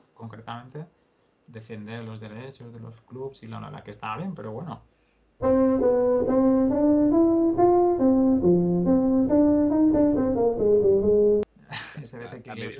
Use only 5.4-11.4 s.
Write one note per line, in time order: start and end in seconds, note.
5.42 5.81 C4
5.81 6.24 B3
6.27 6.70 C4
6.70 7.11 D4
7.11 7.54 E4
7.57 7.98 F4
7.98 8.41 C4
8.42 8.85 F3
8.85 9.28 C4
9.29 9.70 D4
9.70 9.91 D#4
9.93 10.15 D4
10.16 10.35 C4
10.35 10.57 A#3
10.58 10.80 G#3
10.82 11.01 G3
11.01 11.43 G#3